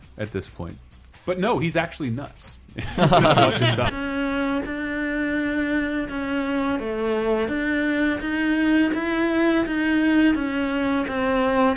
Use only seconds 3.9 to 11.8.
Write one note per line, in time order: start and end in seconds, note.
3.90 4.61 C#4
4.65 6.08 D4
6.09 6.79 C#4
6.79 7.48 A3
7.48 8.19 D4
8.20 8.92 D#4
8.94 9.65 E4
9.66 10.34 D#4
10.34 11.06 C#4
11.07 11.76 C4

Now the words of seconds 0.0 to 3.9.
at this point. But no, he's actually nuts. He's not much as stuff.